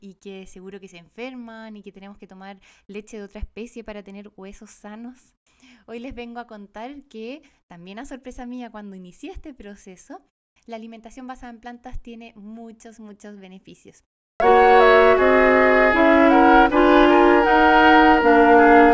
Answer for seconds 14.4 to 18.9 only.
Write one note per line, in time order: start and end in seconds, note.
14.40 15.17 A#3
14.40 15.92 F#4
14.40 15.16 C#5
14.40 14.79 F#5
14.79 15.17 E5
15.17 15.93 C4
15.17 16.31 G#4
15.17 15.94 D#5
15.92 16.68 C#4
15.92 16.68 E4
15.92 16.29 E5
16.29 16.69 A#4
16.29 16.67 F#5
16.69 17.45 D4
16.69 17.43 F4
16.69 17.08 B4
16.69 17.43 G#5
17.09 18.57 A#4
17.43 18.19 D#4
17.43 18.22 D#4
17.43 18.19 F#5
18.22 18.93 A#3
18.22 18.93 D4
18.22 18.93 F5
18.57 18.93 G#4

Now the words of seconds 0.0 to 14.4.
y que seguro que se enferman y que tenemos que tomar leche de otra especie para tener huesos sanos, hoy les vengo a contar que también a sorpresa mía cuando inicié este proceso, la alimentación basada en plantas tiene muchos, muchos beneficios.